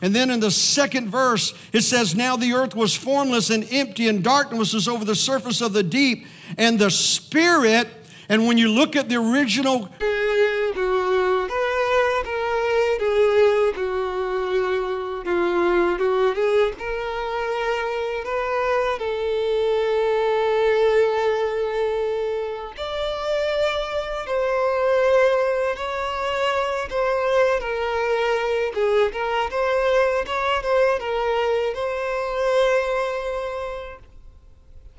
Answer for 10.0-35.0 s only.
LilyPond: \new Staff \with { instrumentName = "violin" } { \time 4/4 \tempo 4 = 80 gis'4 fis'4 b'4 ais'4 | gis'4 fis'2 f'4 | fis'8 gis'8 ais'2 b'4 | a'1~ |
a'4 d''2 c''4~ | c''4 cis''4. c''4 ais'8~ | ais'4 gis'8 ais'8 c''4 cis''8 c''8 | ais'4 c''2. | }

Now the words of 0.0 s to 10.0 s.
And then in the second verse, it says, Now the earth was formless and empty, and darkness was over the surface of the deep. And the Spirit, and when you look at the original